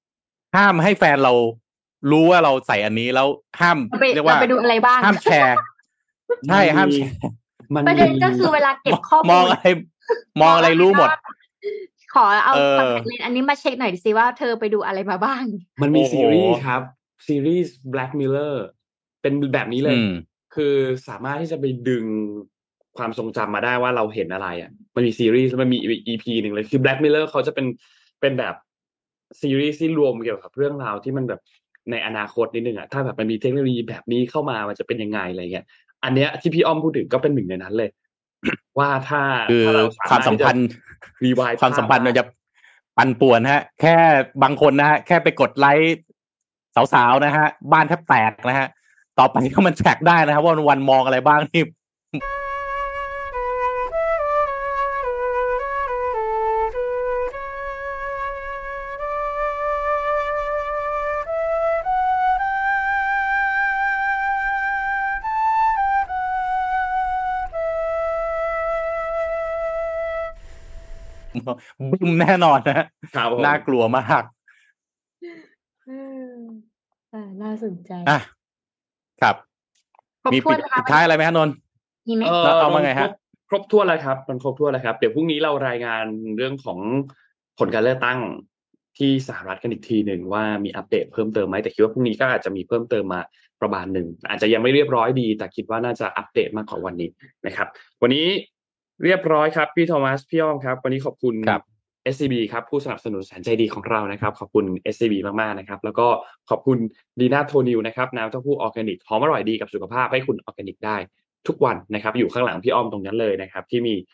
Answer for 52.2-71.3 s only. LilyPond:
\new Staff \with { instrumentName = "flute" } { \time 4/4 \tempo 4 = 106 cis''2 b'4 e''8 d''8 | cis''4 b'4 cis''8 b'8 a'4 | b'4 cis''2. | d''1 |
e''4 fis''4 g''2~ | g''2. a''4 | g''8 fis''2~ fis''8 e''4~ | e''1 | }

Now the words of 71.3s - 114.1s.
บึ้มแน่นอนนะฮะครับผมน่ากลัวมากอืมอ่าน่าสนใจอะครับครบมีถ้วปินดนะคะปิดท้ายอะไรไหมฮะนนท์มีไหมเออแล้วเอามาไงฮะครบครบถ้วนแล้วครับมันครบถ้วนแล้วครับ เดี๋ยวพรุ่งนี้เรารายงานเรื่องของผลการเลือกตั้งที่สหรัฐกันอีกทีหนึ่งว่ามีอัปเดตเพิ่มเติมไหมแต่คิดว่าพรุ่งนี้ก็อาจจะมีเพิ่มเติมมาประมาณหนึ่งอาจจะยังไม่เรียบร้อยดี แต่คิดว่าน่าจะอัปเดตมากกว่าวันนี้นะครับวันนี้เรียบร้อยครับ พี่โทมัสพี่อ้อมครับ วันนี้ขอบคุณครับ SCB ครับผู้สนับสนุนแสนใจดีของเรานะครับ ขอบคุณ SCB มากๆนะครับ แล้วก็ ขอบคุณดีน่าโทนิวนะครับน้ำเต้าหู้ออร์แกนิกหอมอร่อยดีกับสุขภาพให้คุณออร์แกนิกได้ทุกวันนะครับ อยู่ข้างหลังพี่อ้อมตรงนั้นเลยนะครับ ที่มี